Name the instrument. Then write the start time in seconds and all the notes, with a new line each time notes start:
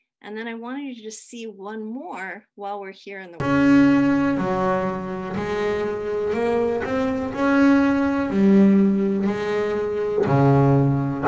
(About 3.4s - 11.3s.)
double bass
3.40 C#4
4.37 F#3
5.36 G#3
6.33 A#3
6.84 C4
7.33 C#4
8.30 G3
9.27 G#3
10.26 C#3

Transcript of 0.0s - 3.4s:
and then I wanted you to just see one more while we're here in the